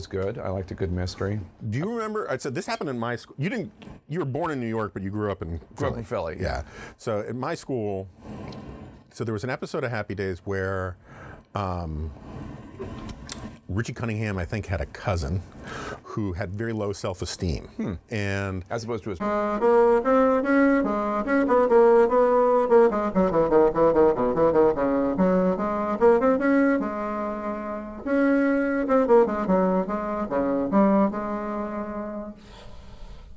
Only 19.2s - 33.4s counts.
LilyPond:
\new Staff \with { instrumentName = "bassoon" } { \time 4/4 \tempo 4 = 146 gis4 ais4 c'4 cis'4 | gis4 cis'8 b8 ais4 b4~ | b8 ais8 gis8 fis8 e8 dis8 e8 dis8 | b,8 e8 dis8 cis4 fis4 gis8~ |
gis8 ais8 c'8 cis'4 gis4.~ | gis4. cis'2 c'8 | ais8 gis8 fis4 gis4 cis4 | g4 gis2. | }